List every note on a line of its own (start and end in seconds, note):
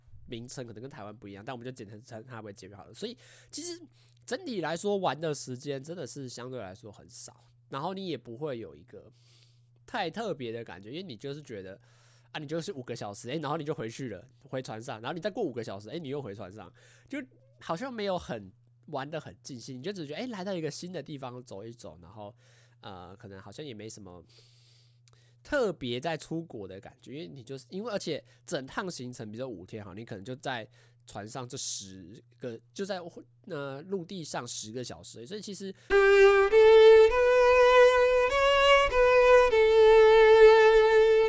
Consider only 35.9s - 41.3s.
35.90 36.50 G4
36.50 37.10 A4
37.10 38.29 B4
38.29 38.89 C#5
38.90 39.50 B4
39.50 41.29 A4